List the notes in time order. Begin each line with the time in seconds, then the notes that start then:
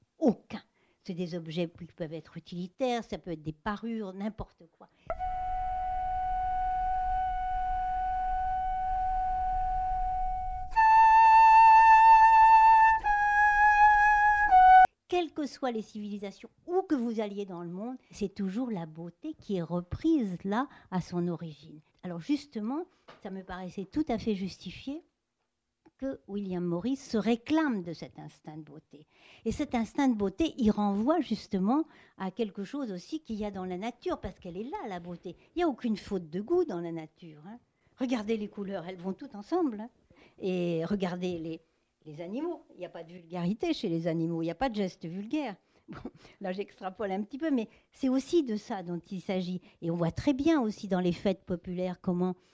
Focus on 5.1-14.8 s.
5.10 F#5
10.75 A5
13.03 G#5
14.49 F#5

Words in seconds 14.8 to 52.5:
Quelles que soient les civilisations, où que vous alliez dans le monde, c'est toujours la beauté qui est reprise là à son origine. Alors justement, ça me paraissait tout à fait justifié que William Morris se réclame de cet instinct de beauté. Et cet instinct de beauté, il renvoie justement à quelque chose aussi qu'il y a dans la nature, parce qu'elle est là, la beauté. Il n'y a aucune faute de goût dans la nature. Hein. Regardez les couleurs, elles vont toutes ensemble. Hein. Et regardez les, les animaux. Il n'y a pas de vulgarité chez les animaux, il n'y a pas de geste vulgaire. Bon, là, j'extrapole un petit peu, mais c'est aussi de ça dont il s'agit. Et on voit très bien aussi dans les fêtes populaires comment